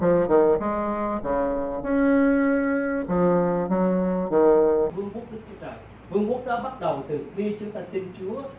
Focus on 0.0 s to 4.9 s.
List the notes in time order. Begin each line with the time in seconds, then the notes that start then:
0.00 F3
0.27 D#3
0.59 G#3
1.22 C#3
1.82 C#4
3.08 F3
3.68 F#3
4.29 D#3